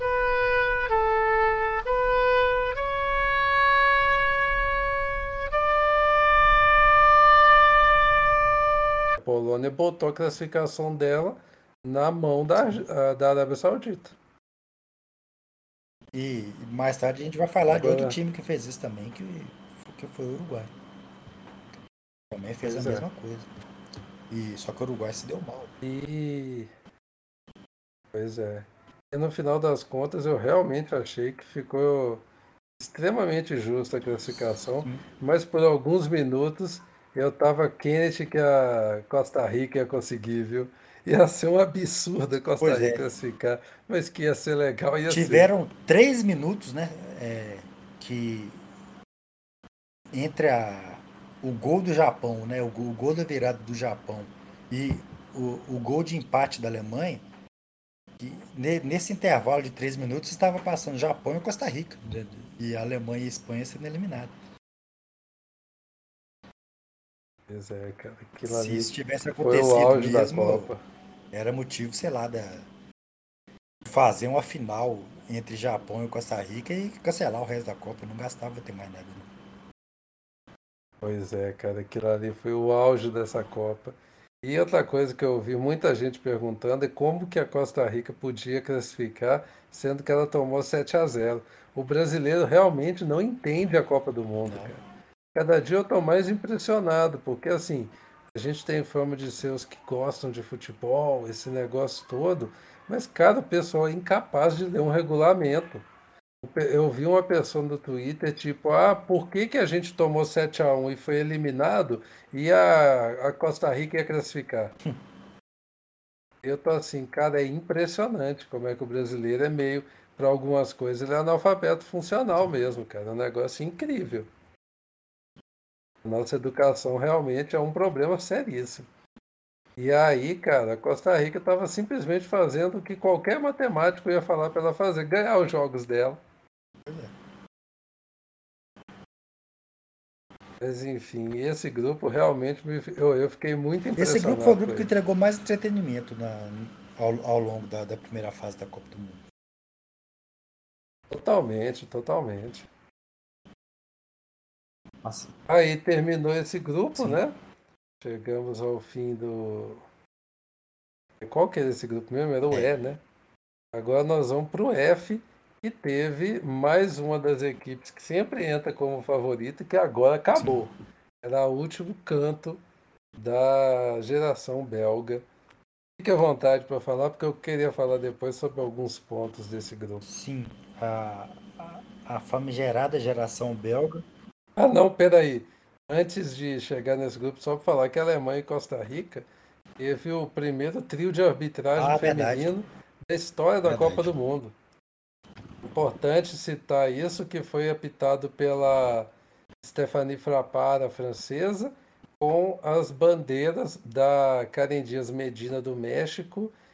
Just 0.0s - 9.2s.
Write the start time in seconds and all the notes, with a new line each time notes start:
0.00 B4
0.89 A4
1.85 B4
2.75 C#5
5.51 D5